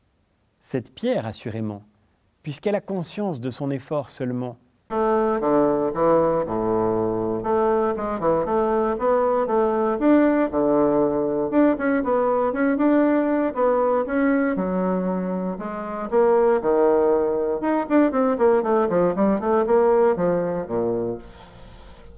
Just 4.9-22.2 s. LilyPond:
\new Staff \with { instrumentName = "bassoon" } { \time 4/4 \tempo 4 = 118 a4 d4 e4 a,4~ | a,4 a4 gis8 e8 a4 | b4 a4 d'4 d4~ | d4 d'8 cis'8 b4 cis'8 d'8~ |
d'4 b4 cis'4 fis4~ | fis4 gis4 ais4 dis4~ | dis4 dis'8 d'8 c'8 ais8 a8 f8 | g8 a8 ais4 f4 ais,4 | }